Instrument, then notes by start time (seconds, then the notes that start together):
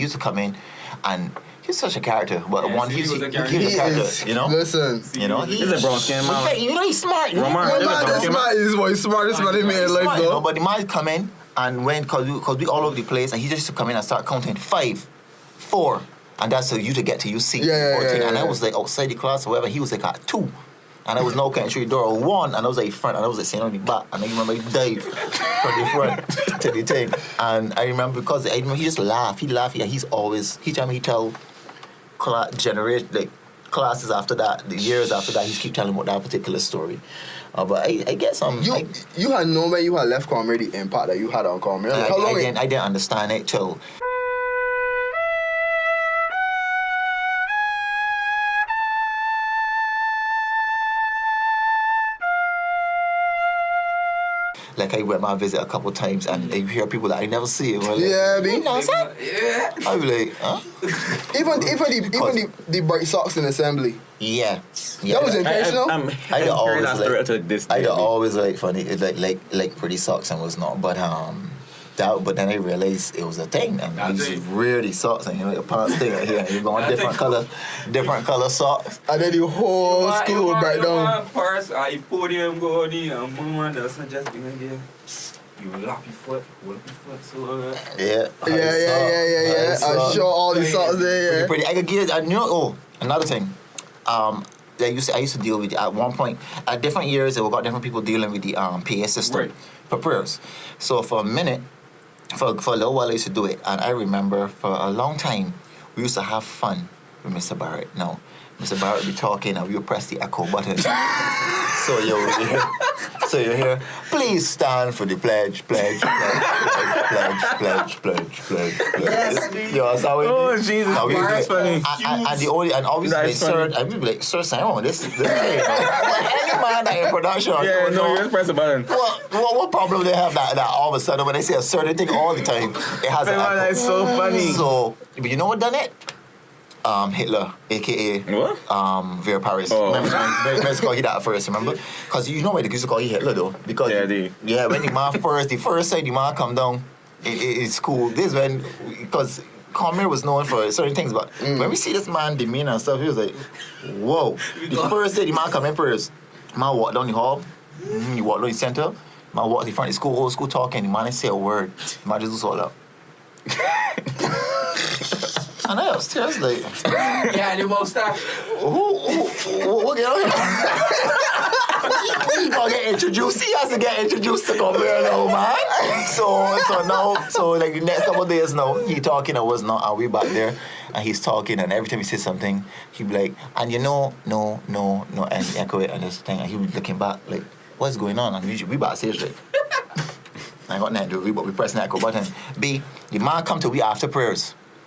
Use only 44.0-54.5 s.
trumpet
44.00 B4
45.12 E5
46.30 F#5
47.47 G#5
48.67 A5
52.20 F5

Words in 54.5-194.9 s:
like I went my visit a couple times and you hear people that I never see. and Like, Yeah, me. You know, son? Yeah. I be like, huh? even even the Because- even the, the bright socks in assembly. Yeah. yeah That was I, I, Intentional? I, I'm, I I'm don't always like- this I day. always like funny, like like like pretty socks and was not, but um. That, but then I realized it was a thing, and I That's used to it. wear these socks, and you know, the pants thing right here, and you go on That's different color, different color socks. And then the whole You school want- back you down. want Purse, I podium go on the and mama doesn't just behind there. You lap your foot, hold up your foot so uh, Yeah, Yeah, yeah, yeah, yeah, yeah. I saw. show all the socks there. Yeah. pretty. I could get. I you know. Oh, another thing. Um, I used to, I used to deal with at one point at different years. We got different people dealing with the um PA system Right. for prayers. So for a minute, for for a little while, I used to do it, and I remember for a long time we used to have fun with Mr. Barrett. No, Mr. Barrett be talking, and we would press the echo button. so you you hear, so you hear, please stand for the pledge, pledge, pledge, pledge, pledge, pledge, pledge, pledge. Yes, me. Yo, that's how we Oh, do. Jesus, How we do that's it. funny. And, and, and the only and obviously like, That's sir, funny. I would be like, Sir Simon, this this hey, any man that in production. Yeah, no, know you just press the button. what, what, what problem they have that, that all of a sudden when they say a certain thing all the time, it has an Man, echo. that's so funny. So, but you know what done it? Um, Hitler, aka What? um, Vera Paris. Oh. Remember, remember, remember call you that at first, remember? Because you know why they used to call you Hitler though? Because Yeah, they- yeah, when the man first, the first time the man come down, in school. This when because Cawmere was known for certain things, but when we see this man demeanor and stuff, he was like, "Whoa!" The first day the man come in first, man walk down the hall, mm, he walk down the center, man walk in front of the school, whole school talking, the man didn't say a word, the man just do all up. And I was tears like, Yeah, the most stuff. who, who, who, what get on here? he gonna get introduced. He has to get introduced to come here now, man. So, so now, so like the next couple of days now, he talking or was not, and we back there, and he's talking, and every time he says something, he be like, and you know, no, no, no, and echo it and this thing, and he be looking back like, what's going on? And we we backstage like. I got nothing to do, we- but we press that echo button. B, the man come to we after prayers.